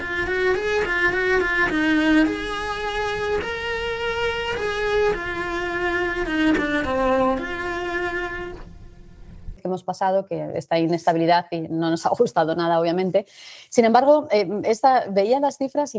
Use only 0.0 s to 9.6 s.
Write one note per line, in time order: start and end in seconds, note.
0.00 0.26 F4
0.26 0.55 F#4
0.55 0.83 G#4
0.85 1.12 F4
1.12 1.41 F#4
1.41 1.69 F4
1.70 2.25 D#4
2.25 3.39 G#4
3.41 4.55 A#4
4.56 5.13 G#4
5.14 6.26 F4
6.26 6.55 D#4
6.57 6.84 D4
6.84 7.37 C4
7.37 8.52 F4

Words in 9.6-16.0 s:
que hemos pasado, que esta inestabilidad y no nos ha gustado nada, obviamente. Sin embargo, eh, esta, veía las cifras y